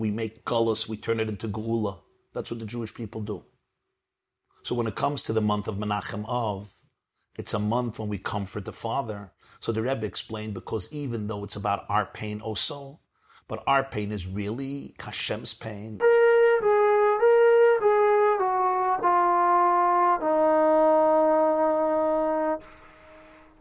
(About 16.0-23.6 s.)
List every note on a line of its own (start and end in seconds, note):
16.00 16.60 A#4
16.61 17.19 G#4
17.19 17.79 A#4
17.80 18.39 G#4
18.39 18.99 F#4
19.02 20.19 F4
20.19 22.59 D#4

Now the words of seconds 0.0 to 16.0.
We make Galus. We turn it into Geula. That's what the Jewish people do. So when it comes to the month of Menachem Av, it's a month when we comfort the Father. So the Rebbe explained because even though it's about our pain also, but our pain is really Hashem's pain.